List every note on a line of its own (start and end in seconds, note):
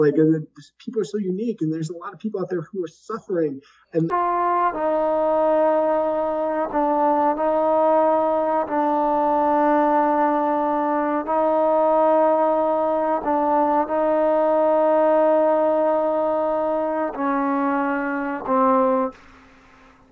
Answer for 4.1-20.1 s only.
4.10 4.73 F4
4.73 6.69 D#4
6.72 7.36 D4
7.36 8.67 D#4
8.67 11.26 D4
11.26 13.21 D#4
13.24 13.87 D4
13.87 17.13 D#4
17.14 18.44 C#4
18.46 19.11 C4